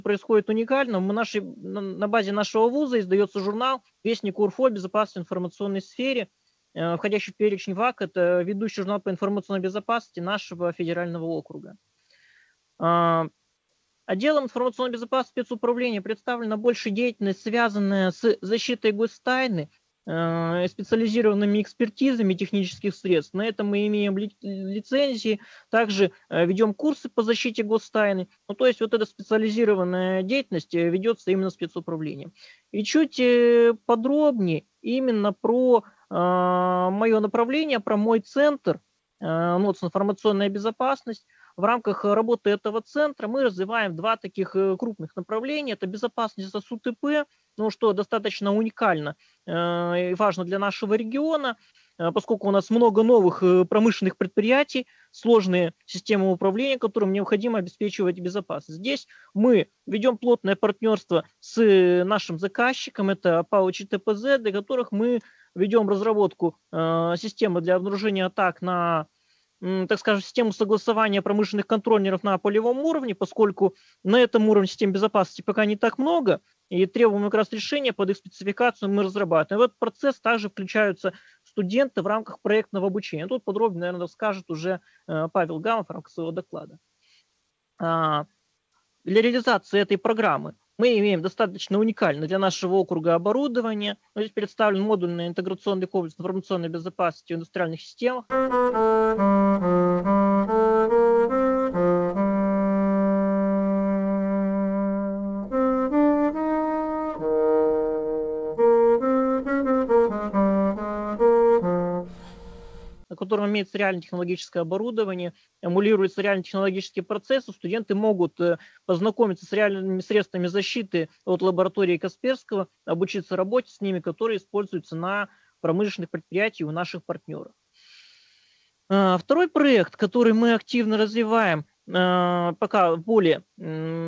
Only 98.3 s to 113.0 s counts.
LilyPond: \new Staff \with { instrumentName = "bassoon" } { \time 4/4 \tempo 4 = 140 c'8 b8 a4 g4 f4 | g4 a4 ais4 c'4 | f4 g2.~ | g1~ |
g8. c'4 d'4 dis'4~ dis'16~ | dis'8. dis2.~ dis16 | ais4 c'4 cis'8 c'8 ais8 gis8 | g4 gis4 ais4 f4 | }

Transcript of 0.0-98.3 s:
происходит уникально, мы нашей, на, на базе нашего ВУЗа издается журнал «Вестник УРФО. Безопасности информационной сфере», э, входящий в перечень ВАК. Это ведущий журнал по информационной безопасности нашего федерального округа. Э, Отделом информационной безопасности спецуправления представлена больше деятельность, связанная с защитой гостайны, э, специализированными экспертизами технических средств. На это мы имеем ли, лицензии, также э, ведем курсы по защите гостайны. Ну, то есть вот эта специализированная деятельность э, ведется именно спецуправлением. И чуть подробнее именно про э, мое направление, про мой центр, э, НОЦ информационная безопасность, в рамках работы этого центра мы развиваем два таких э, крупных направления. Это безопасность сосуд ИП, ну, что достаточно уникально э, и важно для нашего региона, э, поскольку у нас много новых промышленных предприятий, сложные системы управления, которым необходимо обеспечивать безопасность. Здесь мы ведем плотное партнерство с нашим заказчиком, это ПАО ЧТПЗ, для которых мы ведем разработку системы для обнаружения атак на так скажем, систему согласования промышленных контроллеров на полевом уровне, поскольку на этом уровне систем безопасности пока не так много, и требуем как раз решения под их спецификацию мы разрабатываем. В этот процесс также включаются студенты в рамках проектного обучения. Тут подробнее, наверное, расскажет уже э, Павел Гамов в рамках своего доклада. А, для реализации этой программы мы имеем достаточно уникальное для нашего округа оборудование. Здесь представлен модульный интеграционный комплекс информационной безопасности в индустриальных системах,